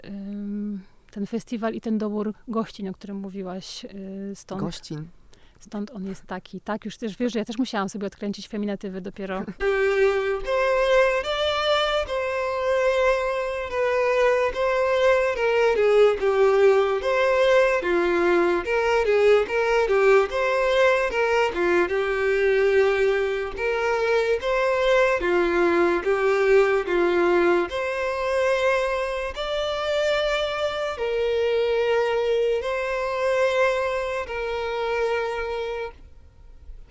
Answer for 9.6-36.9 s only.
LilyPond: \new Staff \with { instrumentName = "violin" } { \time 4/4 \tempo 4 = 73 g'4 c''4 d''4 c''4~ | c''4 b'4 c''4 ais'8 gis'8 | g'4 c''4 f'4 ais'8 gis'8 | ais'8 g'8 c''4 ais'8 f'8 g'4~ |
g'4 ais'4 c''4 f'4 | g'4 f'4 c''2 | d''2 ais'2 | c''2 ais'2 | }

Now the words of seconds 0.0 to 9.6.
ym, ten festiwal i ten dobór gościń, o którym mówiłaś, y, stąd, Gościn. Stąd on jest taki. Tak, już też wiesz, że ja też musiałam sobie odkręcić feminatywy dopiero.